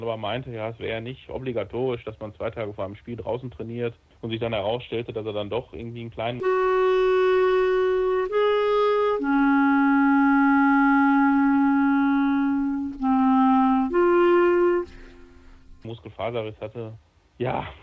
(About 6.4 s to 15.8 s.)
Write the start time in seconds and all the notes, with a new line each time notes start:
6.40 F#4
8.29 G#4
9.19 C#4
12.99 C4
13.90 F4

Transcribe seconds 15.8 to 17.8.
Muskelfaserriss hatte. Ja,